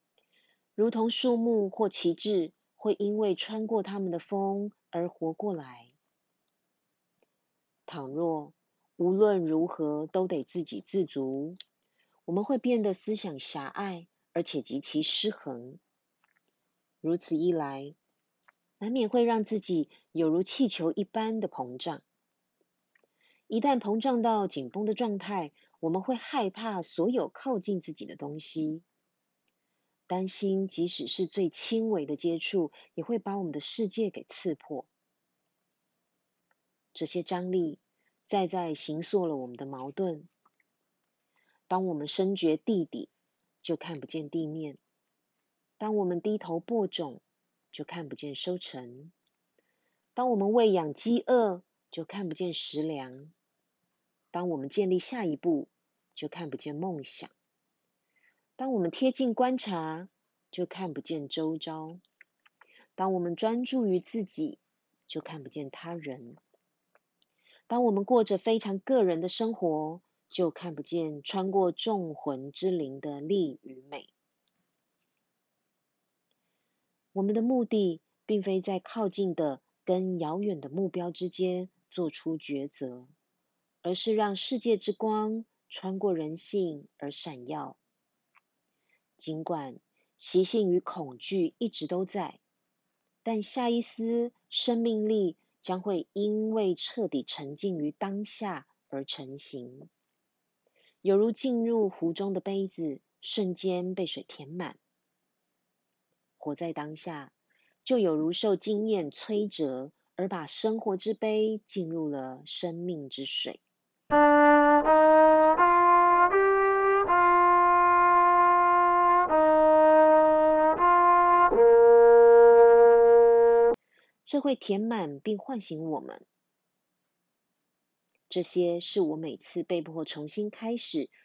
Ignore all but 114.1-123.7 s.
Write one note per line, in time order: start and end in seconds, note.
114.10 114.84 D4
114.84 115.57 D#4
115.57 116.31 F4
116.31 117.05 G4
117.07 119.29 F4
119.29 120.77 D#4
120.77 121.51 F4
121.53 123.74 A#3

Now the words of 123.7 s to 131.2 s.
这会填满并唤醒我们。这些是我每次被迫重新开始